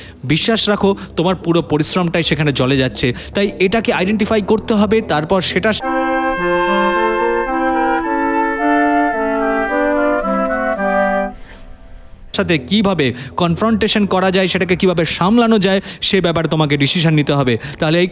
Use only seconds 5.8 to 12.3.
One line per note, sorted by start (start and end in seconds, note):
5.80 6.36 C4
5.80 6.37 E4
5.80 7.73 C5
5.80 6.35 G5
6.36 6.64 F3
6.36 7.47 F4
6.36 7.46 A5
6.66 6.94 G3
6.94 7.18 A3
7.18 7.44 A#3
7.44 7.99 C4
7.44 8.57 E4
7.44 8.01 G5
7.73 8.00 A#4
8.02 8.58 C#4
8.02 9.40 A4
8.02 8.57 A5
8.57 9.12 D4
8.57 9.12 F5
9.12 9.67 A3
9.12 9.68 C#4
9.12 9.67 E5
9.40 9.95 G4
9.67 10.22 B3
9.67 10.19 D4
9.67 10.21 D5
9.95 10.22 F4
10.19 10.47 G3
10.19 10.76 C4
10.19 10.48 E4
10.19 10.76 E5
10.48 10.76 A3
10.48 10.76 F#4
10.76 11.31 G3
10.76 11.34 B3
10.76 11.31 G4
10.76 11.31 D5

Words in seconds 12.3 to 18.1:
সাথে কীভাবে কনফ্রন্টেশন করা যায়, সেটাকে কীভাবে সামলানো যায়, সে ব্যাপারে তোমাকে ডিসিশন নিতে হবে। তাহলে এই